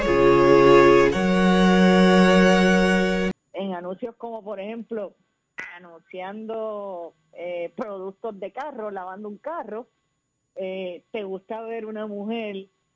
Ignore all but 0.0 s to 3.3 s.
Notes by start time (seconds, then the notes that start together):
0.00 F4 G#4 C#5
0.07 C#3
1.12 F#3 A#4 C#5 F#5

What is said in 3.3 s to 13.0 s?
en anuncios como por ejemplo anunciando eh, productos de carro, lavando un carro, eh, te gusta ver una mujer